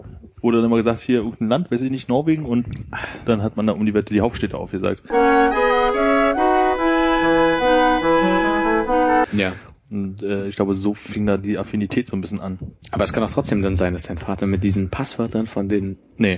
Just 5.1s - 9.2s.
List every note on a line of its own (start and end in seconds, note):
5.10 5.52 A#3
5.10 5.52 C#4
5.10 5.50 C#5
5.10 5.51 F#5
5.50 5.93 B3
5.50 6.35 G#4
5.50 5.91 D#5
5.50 5.70 G#5
5.70 5.91 F#5
5.92 6.35 C#4
5.92 6.34 C#5
5.92 6.33 E5
6.33 6.77 D#4
6.33 6.77 F#4
6.33 9.07 B4
6.33 6.74 F#5
6.77 7.19 E4
6.77 7.62 E4
6.77 7.58 G#5
7.21 7.58 E3
7.58 8.00 B3
7.58 8.01 D#4
7.58 7.99 F#5
8.01 8.21 E3
8.01 8.84 E4
8.01 8.84 G#5
8.21 8.41 F#3
8.41 8.62 G#3
8.63 8.83 A3
8.84 9.24 B3
8.84 9.24 D#4
8.84 9.24 F#5
9.07 9.24 A4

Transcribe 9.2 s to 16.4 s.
Ja. Und äh, ich glaube, so fing da die Affinität so ein bisschen an. Aber es kann auch trotzdem dann sein, dass dein Vater mit diesen Passwörtern von den Nee.